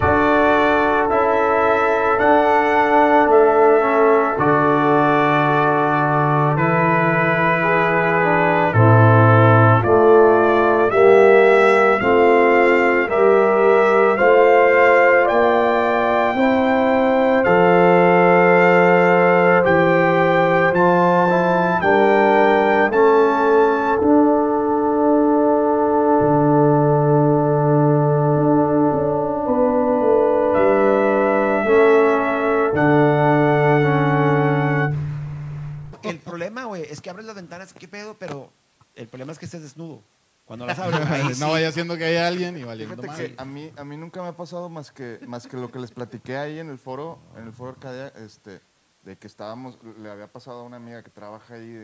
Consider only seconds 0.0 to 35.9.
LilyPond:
<<
  \new Staff \with { instrumentName = "trumpet" } { \time 4/4 \tempo 4 = 55 d''4 e''4 fis''4 e''4 | d''2 b'2 | a'4 d''4 e''4 f''4 | e''4 f''4 g''2 |
f''2 g''4 a''4 | g''4 a''4 fis''2~ | fis''1 | e''2 fis''2 | }
  \new Staff \with { instrumentName = "horn" } { \time 4/4 a'1~ | a'2. gis'4 | e'4 f'4 g'4 f'4 | ais'4 c''4 d''4 c''4~ |
c''1 | ais'4 a'2.~ | a'2. b'4~ | b'4 a'2. | }
  \new Staff \with { instrumentName = "trombone" } { \time 4/4 fis'4 e'4 d'4. cis'8 | fis'2 e'4. d'8 | c'4 a4 ais4 c'4 | g'4 f'2 e'4 |
a'2 g'4 f'8 e'8 | d'4 cis'4 d'2~ | d'1~ | d'4 cis'4 d'4 cis'4 | }
  \new Staff \with { instrumentName = "tuba" } { \time 4/4 d'4 cis'4 d'4 a4 | d2 e2 | a,4 a4 g4 a4 | g4 a4 ais4 c'4 |
f2 e4 f4 | g4 a4 d'2 | d2 d'8 cis'8 b8 a8 | g4 a4 d2 | }
>>